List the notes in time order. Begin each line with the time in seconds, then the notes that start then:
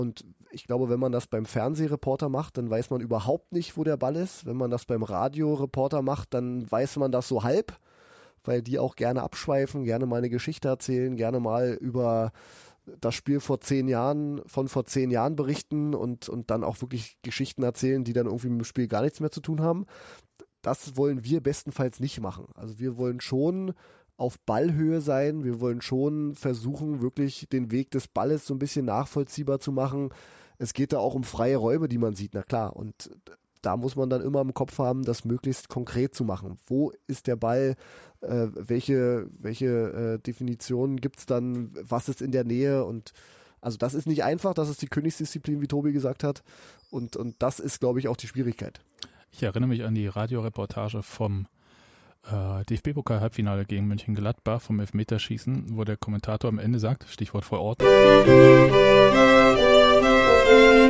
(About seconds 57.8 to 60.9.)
57.80 G3 G4 B4 D5
58.02 D4
58.24 C3 E4 G4 C5
58.68 G3 G4 B4 D5
59.10 C4 C5 E5
59.55 B3 D5
59.99 C4 C5 E5
60.26 A#3
60.44 A3 C4 F5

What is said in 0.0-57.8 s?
Und ich glaube, wenn man das beim Fernsehreporter macht, dann weiß man überhaupt nicht, wo der Ball ist. Wenn man das beim Radioreporter macht, dann weiß man das so halb, weil die auch gerne abschweifen, gerne mal eine Geschichte erzählen, gerne mal über das Spiel vor zehn Jahren, von vor zehn Jahren berichten und, und dann auch wirklich Geschichten erzählen, die dann irgendwie mit dem Spiel gar nichts mehr zu tun haben. Das wollen wir bestenfalls nicht machen. Also wir wollen schon auf Ballhöhe sein. Wir wollen schon versuchen, wirklich den Weg des Balles so ein bisschen nachvollziehbar zu machen. Es geht da auch um freie Räume, die man sieht, na klar. Und da muss man dann immer im Kopf haben, das möglichst konkret zu machen. Wo ist der Ball? Äh, welche welche äh, Definitionen gibt's dann? Was ist in der Nähe? Und also das ist nicht einfach. Das ist die Königsdisziplin, wie Tobi gesagt hat. Und und das ist, glaube ich, auch die Schwierigkeit. Ich erinnere mich an die Radioreportage vom äh, DFB-Pokal-Halbfinale gegen Mönchengladbach vom Elfmeterschießen, wo der Kommentator am Ende sagt, Stichwort vor Ort,